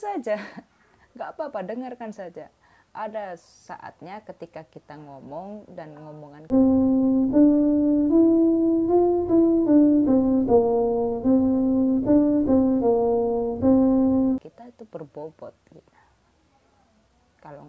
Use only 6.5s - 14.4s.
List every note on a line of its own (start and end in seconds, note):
6.50 7.29 C4
7.32 8.09 D4
8.09 8.88 E4
8.88 9.28 F4
9.28 9.65 E4
9.65 10.05 D4
10.06 10.46 C4
10.48 11.23 A#3
11.23 12.02 C4
12.06 12.45 D4
12.46 12.81 C4
12.81 13.60 A#3
13.61 14.38 C4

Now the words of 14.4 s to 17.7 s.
kita itu berbobot gitu. kalau